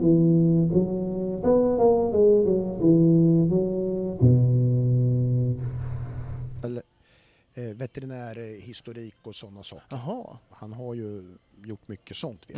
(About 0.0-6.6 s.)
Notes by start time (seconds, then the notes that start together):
0.00 E3
0.73 F#3
1.43 B3
1.78 A#3
2.12 G#3
2.45 F#3
2.80 E3
3.49 F#3
4.21 B2